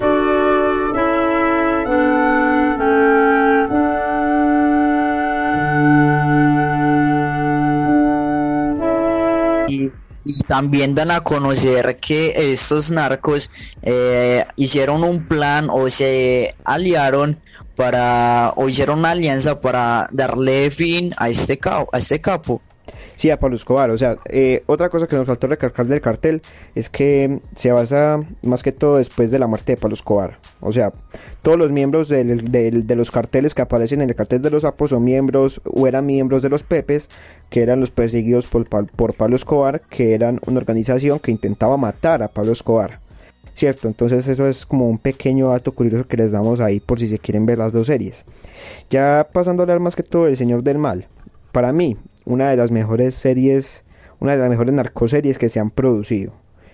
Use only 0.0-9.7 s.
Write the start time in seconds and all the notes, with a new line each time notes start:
0.00 D4 F#4 A4 D5
0.93 C#4 E4 E5
1.85 B3 D4 F#5
2.76 A3 C#4 G5
3.67 D4 F#5
5.54 D3
7.85 D4
8.78 C#4 E4 E5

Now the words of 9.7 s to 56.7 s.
Y, y también dan a conocer que estos narcos eh, hicieron un plan o se aliaron para, o hicieron una alianza para darle fin a este, a este capo. Sí, a Pablo Escobar. O sea, eh, otra cosa que nos faltó recalcar del cartel es que se basa más que todo después de la muerte de Pablo Escobar. O sea, todos los miembros de los carteles que aparecen en el cartel de los Apos son miembros o eran miembros de los Pepes, que eran los perseguidos por, por Pablo Escobar, que eran una organización que intentaba matar a Pablo Escobar. Cierto, entonces eso es como un pequeño dato curioso que les damos ahí por si se quieren ver las dos series. Ya pasando a hablar más que todo del Señor del Mal. Para mí, una de las mejores series, una de las mejores narcoseries que se han producido.